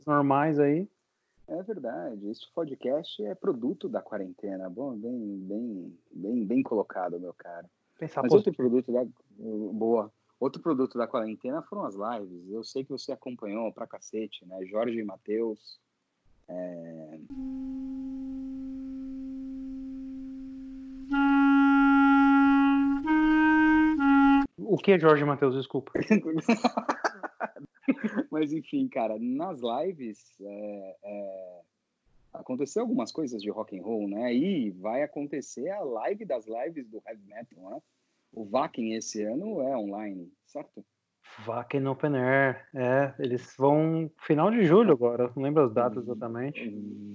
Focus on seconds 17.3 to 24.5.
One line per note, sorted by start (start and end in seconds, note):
17.30 21.09 C4
21.09 23.00 C#4
23.03 23.95 D#4
23.95 24.43 C#4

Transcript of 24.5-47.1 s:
O que é Jorge e Matheus? Desculpa. Mas enfim, cara, nas lives é, é, aconteceu algumas coisas de rock and roll, né? E vai acontecer a live das lives do heavy metal, né? O Vakin esse ano é online, certo? Vakin Open Air, é, eles vão final de julho agora, não lembro as datas exatamente.